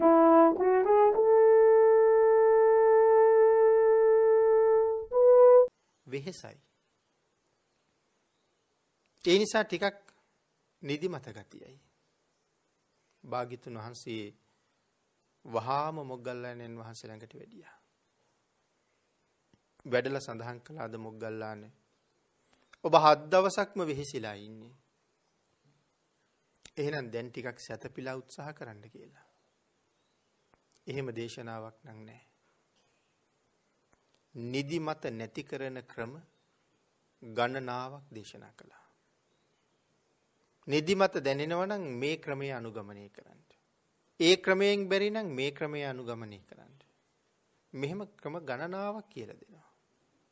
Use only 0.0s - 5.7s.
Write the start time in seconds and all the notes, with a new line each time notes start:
0.00 E4
0.58 F#4
0.84 G#4
1.14 A4
5.11 B4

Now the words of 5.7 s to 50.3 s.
වෙහෙසයි. ඒ නිසා ටිකක් නිදිමත ගතියයි. භාගිතුන් වහන්සේ වහාම මොග්ගල්ලානයන් වහන්සේ ළඟට වැඩිය. වැඩල සඳහන් කළාද මොග්ගල්ලාන ඔබ හත් දවසක්ම වෙහෙසිලා ඉන්නේ. එහෙනම් දැන් ටිකක් සැතපිලා උත්සාහ කරන්න කියලා. එහෙම දේශනාවක් නම් නෑ. නිදිමත නැති කරන ක්‍රම ගණනාවක් දේශනා කළා. නිදිමත දැනෙනවනම් මේ ක්‍රමය අනුගමනය කරන්න. ඒ ක්‍රමයෙන් බැරි නම් මේ ක්‍රමය අනුගමනය කරන්න. මෙහෙම ක්‍රම ගණනාවක් කියල දෙනවා.